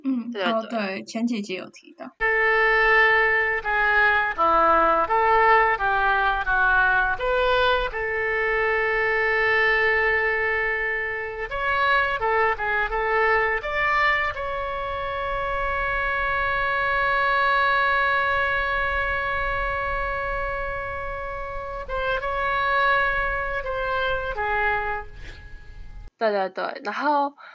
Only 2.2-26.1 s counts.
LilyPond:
\new Staff \with { instrumentName = "oboe" } { \time 4/4 \tempo 4 = 84 a'2 gis'4 e'4 | a'4 g'4 fis'4 b'4 | a'1~ | a'4 cis''4 a'8 gis'8 a'4 |
d''4 cis''2.~ | cis''1~ | cis''2.~ cis''8 c''8 | cis''2 c''4 gis'4 | }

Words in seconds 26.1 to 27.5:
对对对，然后